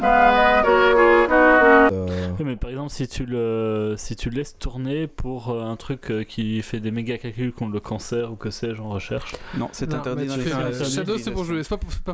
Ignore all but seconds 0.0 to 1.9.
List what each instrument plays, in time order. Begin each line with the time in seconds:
0.00 bassoon G#3, clarinet B3, oboe B4, flute F5
0.33 flute D#5
0.63 bassoon A#3, clarinet F#4, oboe A#4, flute C#5
0.95 clarinet F4, oboe G#4
1.26 bassoon B3, clarinet D#4, oboe F#4, flute D#5
1.59 bassoon A#3, clarinet C#4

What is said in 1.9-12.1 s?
euh. Oui, mais par exemple, si tu le, si tu le laisses tourner pour euh, un truc euh, qui fait des méga calculs contre le cancer ou que sais-je en recherche. Non, c'est interdit dans tu les fais- Shadow c'est pour jouer, c'est pas pour, pas